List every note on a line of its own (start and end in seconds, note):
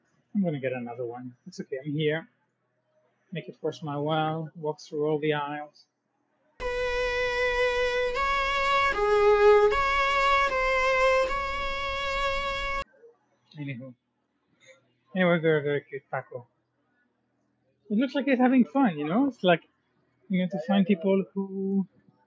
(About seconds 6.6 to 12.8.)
6.60 8.15 B4
8.15 8.93 C#5
8.93 9.71 G#4
9.71 10.49 C#5
10.49 11.27 C5
11.29 12.82 C#5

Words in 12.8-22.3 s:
Anywho. Anyway, very, very cute Paco. It looks like he's having fun, you know? It's like, you know, to find people who,